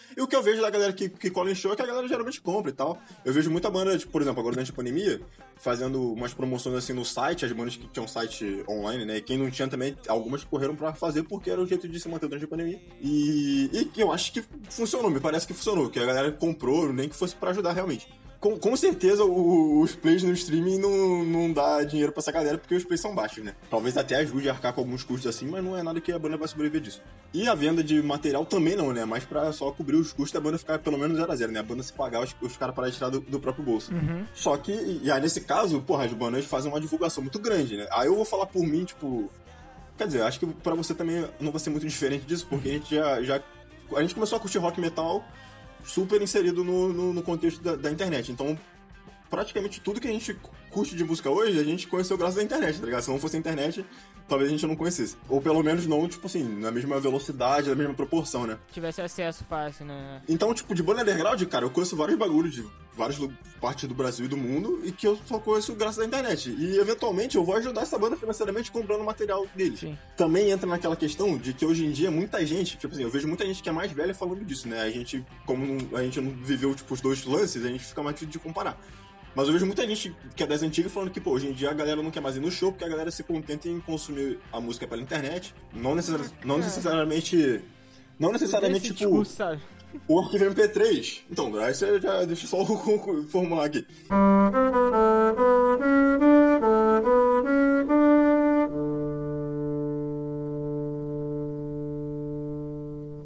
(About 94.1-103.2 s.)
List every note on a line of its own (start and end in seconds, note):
94.10 94.51 G3
94.52 94.71 C4
94.71 94.91 B3
94.91 95.32 A3
95.36 95.77 B3
95.78 96.19 C#4
96.19 96.60 D4
96.60 97.02 A3
97.02 97.42 B3
97.42 97.84 C#4
97.87 98.68 D4
98.68 103.25 D3